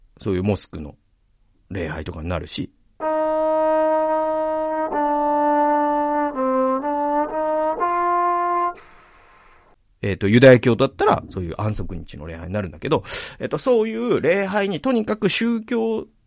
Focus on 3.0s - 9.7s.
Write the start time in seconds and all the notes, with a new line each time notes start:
3.00 D#4
4.92 D4
6.34 C4
6.81 D4
7.29 D#4
7.79 F4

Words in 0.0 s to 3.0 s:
そういうモスクの礼拝とかになるし、